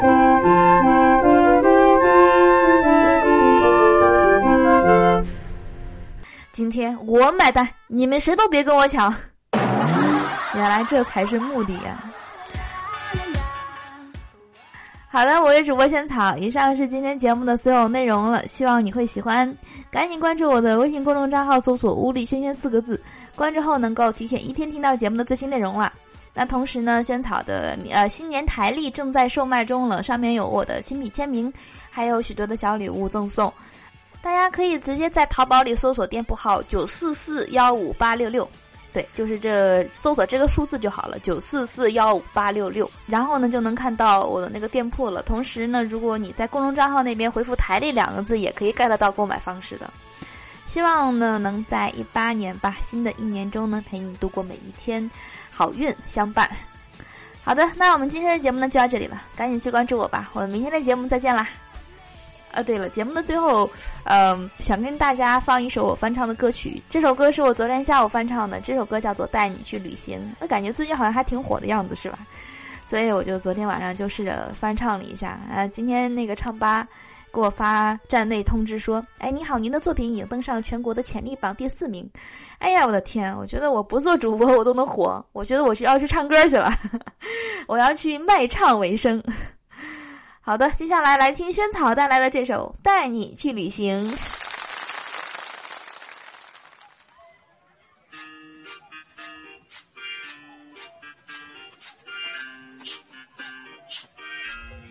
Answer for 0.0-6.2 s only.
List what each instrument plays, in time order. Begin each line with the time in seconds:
0.00 tuba C4, clarinet E4, flute C5 G5
0.40 tuba F3, clarinet F4, flute A5
0.79 tuba C4, clarinet E4, flute G5
1.20 tuba D4, clarinet F4, flute F5
1.43 flute B4
1.60 tuba E4, clarinet G4, flute C5 G5
1.99 clarinet F4, tuba F4, flute A5
2.62 tuba E4
2.81 tuba D4, clarinet E4, flute E5
3.03 tuba C#4
3.21 tuba D4, clarinet F4, flute A4
3.39 tuba C4
3.60 tuba A#3, flute D5
3.78 tuba A3
3.99 tuba A#3, flute G5
4.23 tuba G3
4.41 tuba C4, clarinet E4, flute C5
4.63 flute F5
4.82 tuba F3, clarinet A4